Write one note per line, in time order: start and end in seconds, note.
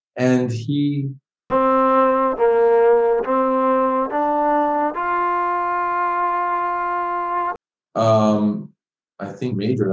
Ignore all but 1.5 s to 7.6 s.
1.50 2.37 C4
2.37 3.24 A#3
3.24 4.09 C4
4.09 4.94 D4
4.94 7.55 F4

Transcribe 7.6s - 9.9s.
um, I think, majored.